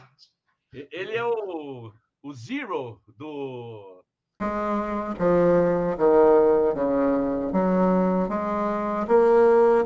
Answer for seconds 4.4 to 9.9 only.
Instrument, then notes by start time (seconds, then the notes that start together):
bassoon
4.40 G#3
5.19 F3
5.97 D#3
6.74 C#3
7.52 F#3
8.28 G#3
9.07 A#3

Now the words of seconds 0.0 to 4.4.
Ele é o, o Zero do,